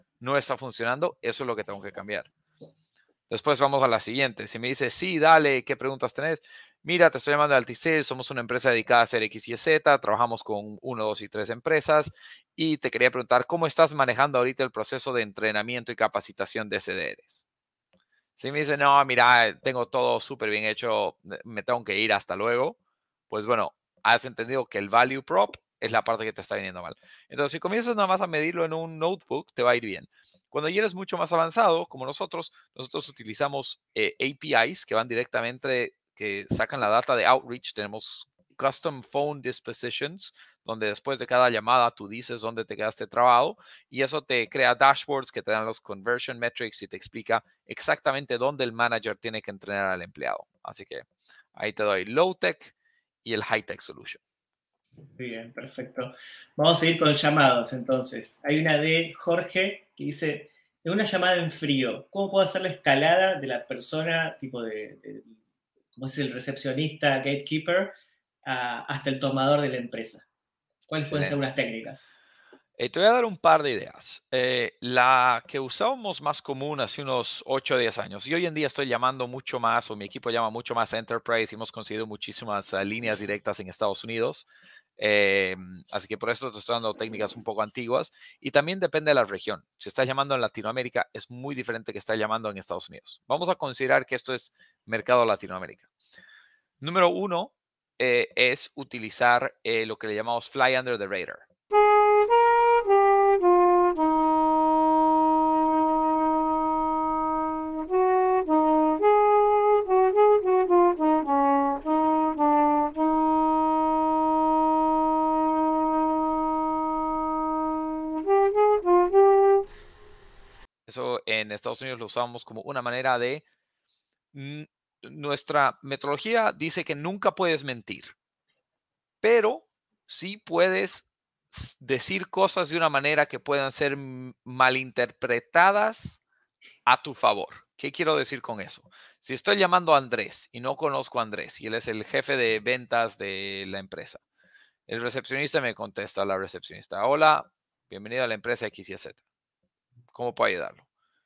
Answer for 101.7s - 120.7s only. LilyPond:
\new Staff \with { instrumentName = "saxophone" } { \time 4/4 \tempo 4 = 107 gis'4 ais'4 g'4 f'4 | dis'1~ | dis'2. fis'4 | dis'4 gis'4. fis'8 gis'8 fis'8 |
f'8 dis'8 cis'4 dis'4 d'4 | dis'1~ | dis'1~ | dis'4. g'8 gis'8 f'8 g'4 | }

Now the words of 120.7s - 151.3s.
Eso en Estados Unidos lo usamos como una manera de... Nuestra metodología dice que nunca puedes mentir, pero sí puedes decir cosas de una manera que puedan ser malinterpretadas a tu favor. ¿Qué quiero decir con eso? Si estoy llamando a Andrés y no conozco a Andrés y él es el jefe de ventas de la empresa, el recepcionista me contesta la recepcionista, hola, bienvenido a la empresa X y Z. ¿Cómo puedo ayudarlo?